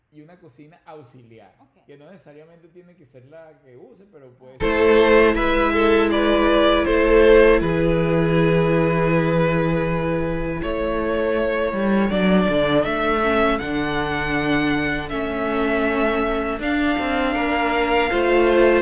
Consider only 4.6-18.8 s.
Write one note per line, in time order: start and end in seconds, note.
4.60 5.35 A3
4.60 12.09 E4
4.60 5.32 A4
4.60 5.35 C5
5.35 6.85 G#3
5.35 5.72 B4
5.35 6.10 E5
5.73 6.10 A4
6.10 6.86 B4
6.10 6.84 D5
6.84 7.61 A3
6.84 7.60 A4
6.84 7.59 C5
7.60 10.61 E3
7.60 10.59 G#4
7.60 10.61 B4
10.59 11.72 A3
10.59 17.34 A4
10.59 12.10 C#5
11.72 12.10 G3
12.09 12.47 F#3
12.09 13.21 D4
12.09 12.85 D5
12.48 12.84 D3
12.84 13.59 A3
12.84 13.59 E5
13.23 13.60 C#4
13.59 15.11 D3
13.59 15.10 D4
13.59 15.09 F#5
15.09 16.59 A3
15.09 16.60 C#4
15.09 16.59 E5
16.59 16.96 D4
16.59 18.10 D4
16.59 18.82 F5
16.99 17.35 C4
17.34 18.10 A#3
17.34 18.09 A#4
18.10 18.82 A3
18.10 18.82 F4
18.10 18.82 C5